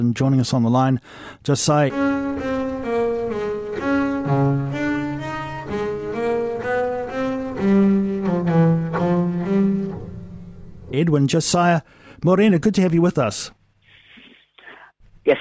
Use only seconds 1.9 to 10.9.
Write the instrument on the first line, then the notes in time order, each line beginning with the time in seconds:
double bass
1.90 C#4
2.39 C4
2.83 A#3
3.30 G#3
3.79 C#4
4.25 C#3
4.72 D4
5.19 D#4
5.69 G#3
6.13 A#3
6.62 B3
7.09 C4
7.58 G3
8.26 F3
8.48 E3
8.98 F3
9.44 G3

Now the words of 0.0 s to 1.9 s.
And joining us on the line, Josiah